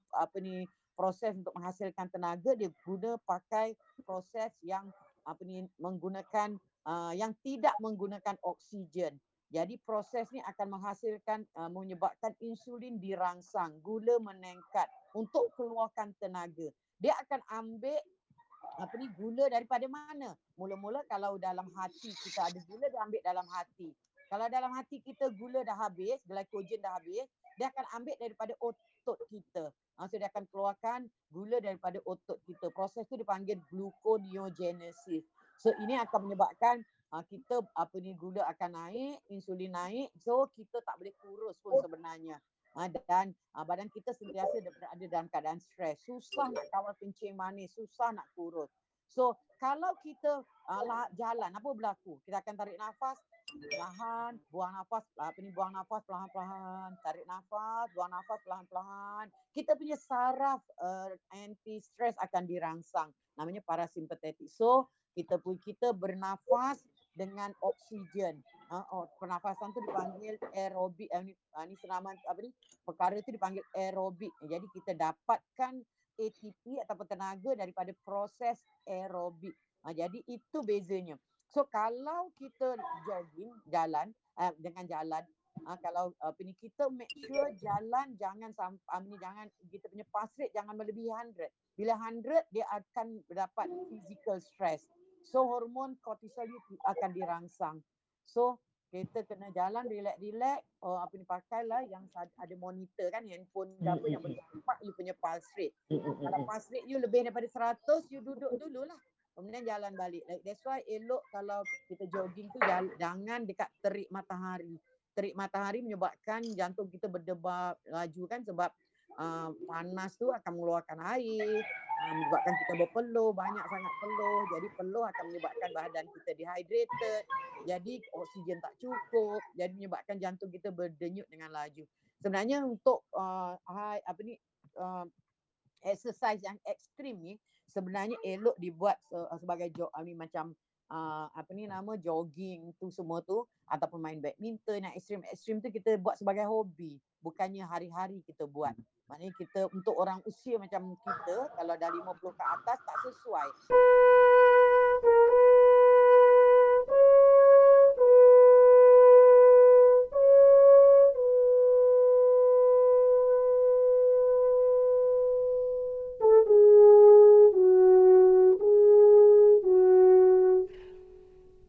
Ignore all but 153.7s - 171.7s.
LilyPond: \new Staff \with { instrumentName = "horn" } { \time 4/4 \tempo 4 = 113 b'2~ b'8 ais'8 b'4~ | b'2 cis''2 | b'1 | cis''2 b'2~ |
b'1~ | b'2.~ b'8 a'8 | gis'2 fis'2 | gis'2 fis'2 | }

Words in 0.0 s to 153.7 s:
apa ni proses untuk menghasilkan tenaga dia guna pakai proses yang apa ni menggunakan uh, yang tidak menggunakan oksigen. Jadi proses ni akan menghasilkan uh, menyebabkan insulin dirangsang, gula meningkat untuk keluarkan tenaga. Dia akan ambil apa ni gula daripada mana? Mula-mula kalau dalam hati kita ada gula dia ambil dalam hati. Kalau dalam hati kita gula dah habis, glycogen dah habis, dia akan ambil daripada otot kita. Ha, so dia akan keluarkan gula daripada otot kita. Proses tu dipanggil gluconeogenesis. So ini akan menyebabkan uh, kita apa ni gula akan naik, insulin naik. So kita tak boleh kurus pun sebenarnya. Uh, dan uh, badan kita sentiasa berada dalam keadaan stres. Susah nak kawal kencing manis, susah nak kurus. So kalau kita uh, jalan, apa berlaku? Kita akan tarik nafas, perlahan, buang nafas, apa ni buang nafas perlahan-perlahan, tarik nafas, buang nafas perlahan-perlahan. Kita punya saraf uh, anti stress akan dirangsang. Namanya parasimpatetik. So kita pun kita bernafas dengan oksigen. Uh, oh, pernafasan tu dipanggil aerobik. Uh, ni, uh, ni senaman apa ni? Perkara tu dipanggil aerobik. Jadi kita dapatkan ATP ataupun tenaga daripada proses aerobik. Uh, jadi itu bezanya. So kalau kita jogging jalan uh, dengan jalan uh, kalau apa ni kita make sure jalan jangan sampai uh, ni jangan kita punya rate jangan melebihi 100. Bila 100 dia akan dapat physical stress. So hormon kortisol you akan dirangsang. So kita kena jalan relax-relax oh apa ni pakailah yang ada monitor kan handphone ke apa yang boleh nampak you punya pulse rate. Kalau pulse rate you lebih daripada 100 you duduk dululah. Kemudian jalan balik. Like that's why elok kalau kita jogging tu jangan dekat terik matahari. Terik matahari menyebabkan jantung kita berdebar laju kan sebab uh, panas tu akan mengeluarkan air, uh, menyebabkan kita berpeluh, banyak sangat peluh. Jadi peluh akan menyebabkan badan kita dehydrated. Jadi oksigen tak cukup. Jadi menyebabkan jantung kita berdenyut dengan laju. Sebenarnya untuk uh, high, apa ni uh, exercise yang ekstrim ni sebenarnya elok dibuat se- sebagai jog I mean, macam uh, apa ni nama jogging tu semua tu ataupun main badminton yang ekstrim-ekstrim tu kita buat sebagai hobi bukannya hari-hari kita buat. Maknanya kita untuk orang usia macam kita kalau dah 50 ke atas tak sesuai.